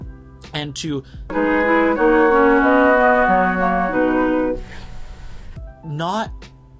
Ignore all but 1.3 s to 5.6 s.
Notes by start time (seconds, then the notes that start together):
1.30 G#3 D#4 G#4 B4
1.64 E4
1.95 A#3 D#4 F#4 C#5
2.31 C#4
2.61 B3 D#5
2.95 B3
3.27 F#3 C#5
3.57 A#3
3.88 B2 D#4 B4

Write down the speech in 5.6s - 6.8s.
not